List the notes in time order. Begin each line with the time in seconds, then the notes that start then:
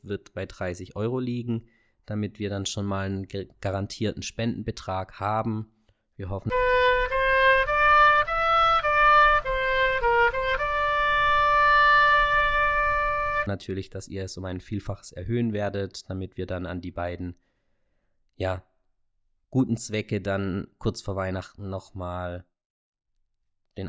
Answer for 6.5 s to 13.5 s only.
6.50 B4
7.10 C5
7.66 D5
8.26 E5
8.82 D5
9.44 C5
10.01 A#4
10.32 C5
10.58 D5